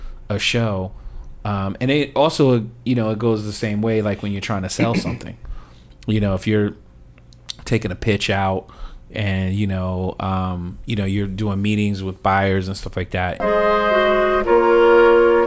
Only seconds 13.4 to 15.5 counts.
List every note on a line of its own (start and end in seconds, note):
13.40 14.45 G#3
13.40 13.91 G#4
13.40 14.43 C5
13.40 14.44 D#5
13.91 14.42 F#4
14.44 15.46 A#3
14.44 15.46 F4
14.44 15.46 A#4
14.44 15.46 C#5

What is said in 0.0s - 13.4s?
a show, um, and it also, you know, it goes the same way like when you're trying to sell something. You know, if you're taking a pitch out and you know, um, you know, you're doing meetings with buyers and stuff like that,